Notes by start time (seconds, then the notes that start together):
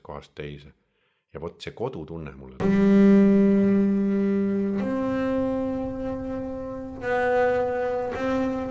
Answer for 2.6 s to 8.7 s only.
2.60 G3
4.80 C4
7.01 B3
8.15 C4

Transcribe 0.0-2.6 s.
kohast teise. ja vot see kodutunne mulle